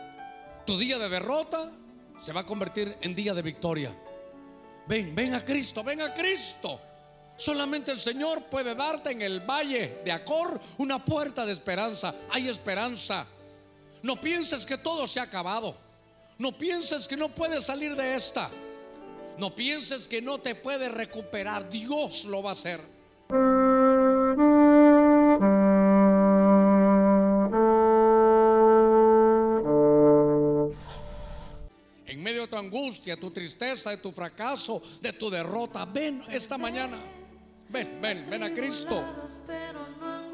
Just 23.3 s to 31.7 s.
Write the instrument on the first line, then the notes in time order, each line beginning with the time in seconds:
bassoon
23.30 C4
24.36 D4
25.39 G3
27.51 A3
29.63 D3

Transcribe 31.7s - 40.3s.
En medio de tu angustia, tu tristeza, de tu fracaso, de tu derrota, ven esta mañana. Ven, ven, ven a Cristo.